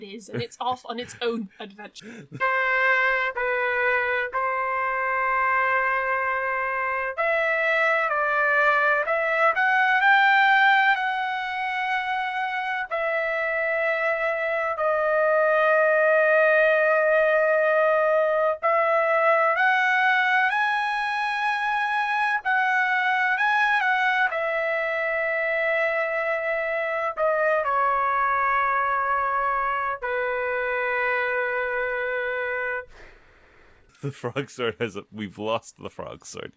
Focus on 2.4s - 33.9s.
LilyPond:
\new Staff \with { instrumentName = "trumpet" } { \time 4/4 \tempo 4 = 63 c''4 b'4 c''2~ | c''4 e''4 d''4 e''8 fis''8 | g''4 fis''2 e''4~ | e''4 dis''2.~ |
dis''4 e''4 fis''4 gis''4~ | gis''4 fis''4 gis''8 fis''8 e''4~ | e''2 dis''8 cis''4.~ | cis''4 b'2. | }